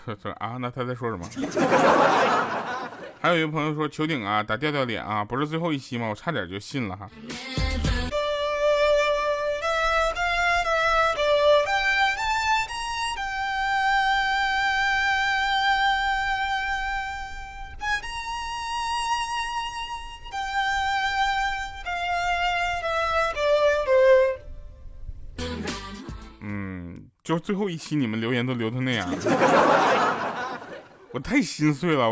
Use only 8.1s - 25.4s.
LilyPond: \new Staff \with { instrumentName = "violin" } { \time 4/4 \tempo 4 = 118 d''2. e''4 | f''4 e''4 d''4 g''4 | a''4 ais''4 g''2~ | g''1~ |
g''2. gis''8 ais''8~ | ais''1 | g''2. f''4~ | f''4 e''4 d''4 c''4 | }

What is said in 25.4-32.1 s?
嗯，就最后一期你们留言都留成那样，我太心碎了。